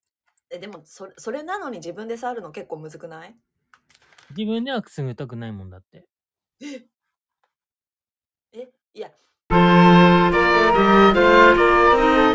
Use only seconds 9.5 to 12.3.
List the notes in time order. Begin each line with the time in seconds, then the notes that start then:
9.50 F3 F4 A4 C5
10.31 A#3 A#4 D5
10.53 A3
10.73 G3 G4 D#5
11.12 A3 F4 C5 F5
11.55 A#3 A#4 D5
11.91 C4 D#4 D#5
12.15 A4